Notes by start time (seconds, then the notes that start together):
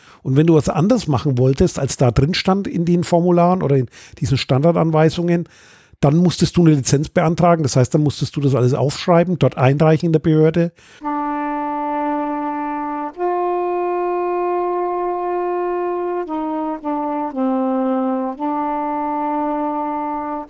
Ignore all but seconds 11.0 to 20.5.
11.00 D4
13.14 F4
16.25 D#4
16.79 D4
17.32 C4
18.34 D4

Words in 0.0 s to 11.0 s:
Und wenn du was anders machen wolltest, als da drin stand in den Formularen oder in diesen Standardanweisungen, dann musstest du eine Lizenz beantragen. Das heißt, dann musstest du das alles aufschreiben, dort einreichen in der Behörde.